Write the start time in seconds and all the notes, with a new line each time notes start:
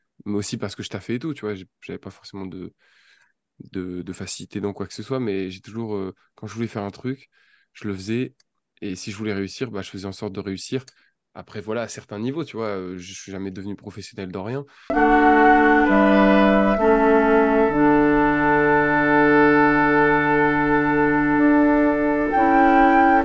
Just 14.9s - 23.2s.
14.90 A3 D4 F#4 F#5
15.84 G3 B4 E5
16.77 A3 C#4 A4
17.68 D3 D4 F#5
21.37 D4
22.30 C#4 E4 G5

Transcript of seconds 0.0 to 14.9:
mais aussi parce que je taffais et tout, tu vois, j'avais pas forcément de, de, de, facilité dans quoi que ce soit, mais j'ai toujours, euh, quand je voulais faire un truc, je le faisais. Et si je voulais réussir, bah, je faisais en sorte de réussir. Après, voilà, à certains niveaux, tu vois, euh, je suis jamais devenu professionnel dans rien,